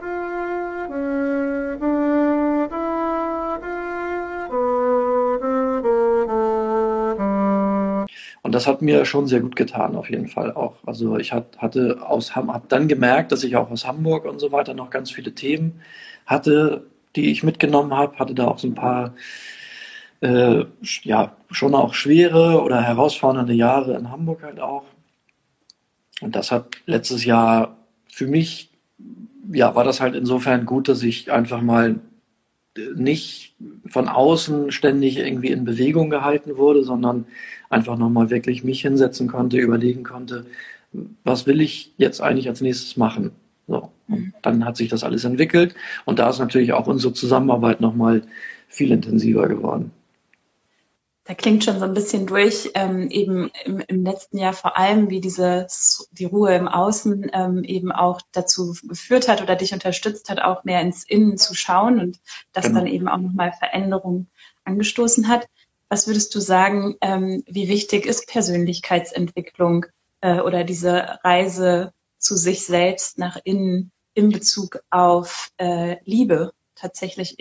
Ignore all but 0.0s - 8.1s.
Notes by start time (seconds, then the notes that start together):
0.00 F4
0.88 C#4
1.79 D4
2.69 E4
3.61 F4
4.49 B3
5.40 C4
5.82 A#3
6.26 A3
7.17 G3